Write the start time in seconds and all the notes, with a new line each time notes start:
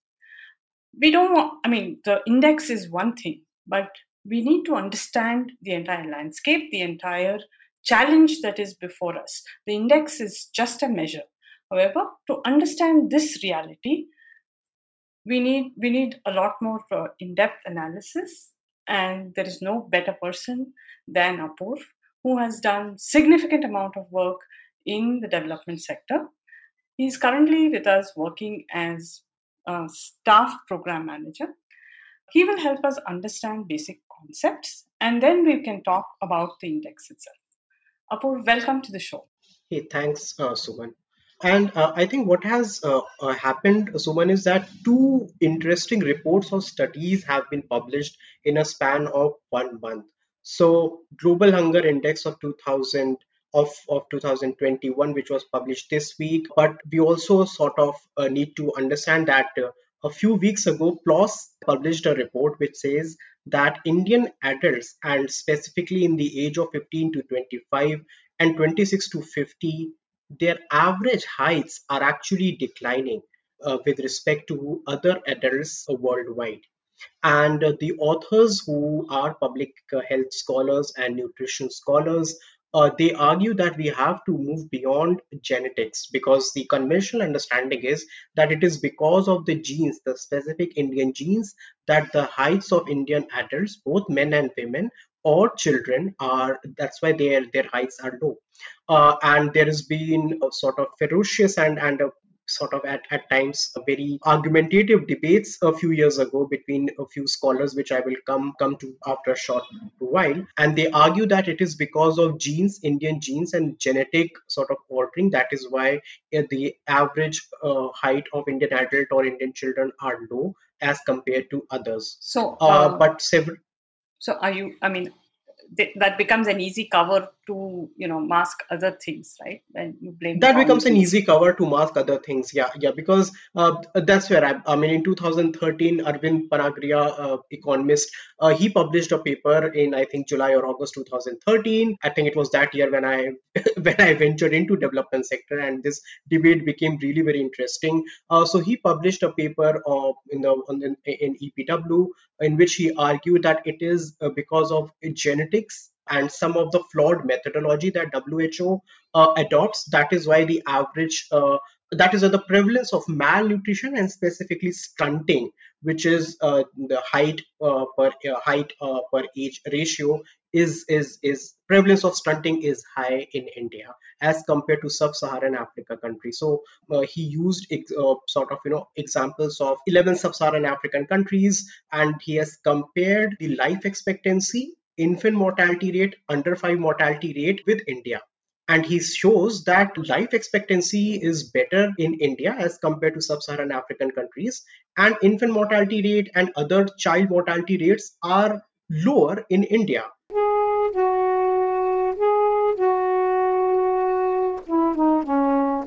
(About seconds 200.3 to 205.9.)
200.30 G#4
200.90 F#4
202.15 G#4
202.74 F#4
204.66 E4
204.95 D#4
205.23 C#4